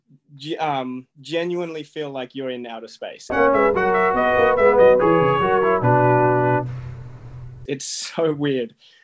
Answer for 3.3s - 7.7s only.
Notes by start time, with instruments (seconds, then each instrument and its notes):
3.30 tuba A#3, trombone C#4, horn C#5, trumpet F#5
3.52 tuba G#3, horn B4, trumpet E5
3.73 tuba F#3, trombone F#4, horn A#4, trumpet F#5
3.93 trumpet E5
4.13 tuba B3, horn B4, trumpet D#5
4.37 tuba A#3
4.56 tuba G#3, trombone B3, trumpet E5
4.78 tuba F#3, trumpet D#5
4.99 tuba E3, trombone G#4, trumpet C#5
5.20 tuba C#3
5.40 tuba F#3, trombone F#4, horn A#4
5.62 trombone E4
5.81 tuba B2, trombone D4, horn F#4, trumpet B4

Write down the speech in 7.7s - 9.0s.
It's so weird.